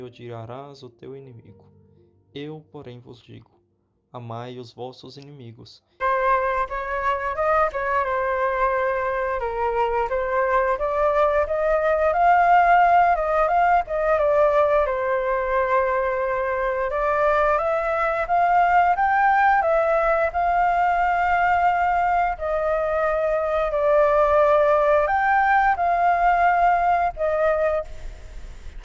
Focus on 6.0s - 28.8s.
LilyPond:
\new Staff \with { instrumentName = "flute" } { \time 4/4 \tempo 4 = 88 c''4 cis''4 dis''8 cis''8 c''4~ | c''4 ais'4 c''4 d''4 | dis''4 f''4. dis''8 f''8 dis''8 | d''4 c''2. |
d''4 e''4 f''4 g''4 | e''4 f''2. | dis''2 d''2 | g''4 f''2 dis''4 | }